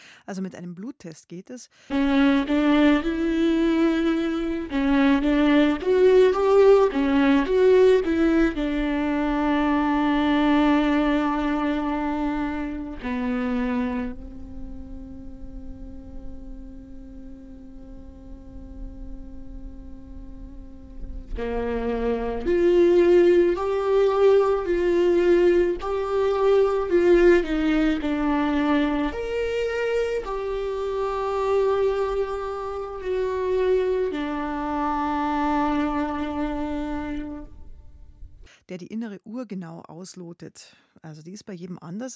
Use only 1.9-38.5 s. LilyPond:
\new Staff \with { instrumentName = "viola" } { \time 4/4 \tempo 4 = 54 cis'8 d'8 e'4. cis'8 d'8 fis'8 | g'8 cis'8 fis'8 e'8 d'2~ | d'2 b4 c'4~ | c'1~ |
c'4. ais4 f'4 g'8~ | g'8 f'4 g'4 f'8 dis'8 d'8~ | d'8 ais'4 g'2~ g'8 | fis'4 d'2. | }